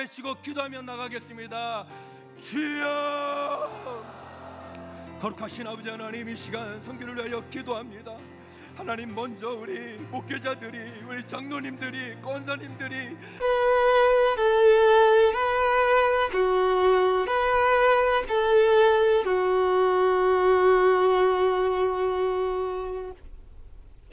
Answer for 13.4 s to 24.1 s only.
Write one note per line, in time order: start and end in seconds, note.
13.40 14.36 B4
14.36 15.33 A4
15.33 16.30 B4
16.33 17.27 F#4
17.27 18.23 B4
18.28 19.24 A4
19.24 23.11 F#4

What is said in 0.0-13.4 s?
외치고 기도하며 나가겠습니다. 주여! 거룩하신 아버지 하나님 이 시간 성교를 위하여 기도합니다 하나님 먼저 우리 목회자들이 우리 장로님들이 권사님들이